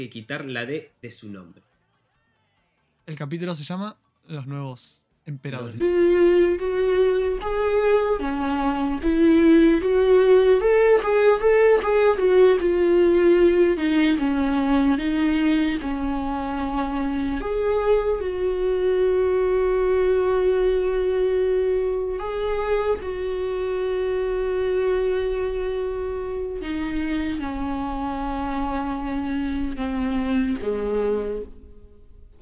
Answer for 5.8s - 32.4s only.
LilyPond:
\new Staff \with { instrumentName = "viola" } { \time 4/4 \tempo 4 = 75 f'4 fis'4 gis'4 cis'4 | e'4 fis'4 a'8 gis'8 a'8 gis'8 | fis'8 f'4. dis'8 cis'4 dis'8~ | dis'8 cis'2 gis'4 fis'8~ |
fis'1~ | fis'8 gis'4 fis'2~ fis'8~ | fis'2 dis'4 cis'4~ | cis'2 c'4 gis4 | }